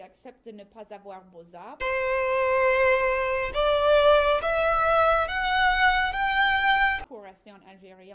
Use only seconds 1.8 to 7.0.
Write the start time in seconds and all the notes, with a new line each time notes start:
1.80 C5
3.54 D5
4.41 E5
5.27 F#5
6.12 G5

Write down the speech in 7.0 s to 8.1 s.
pour rester en Algérie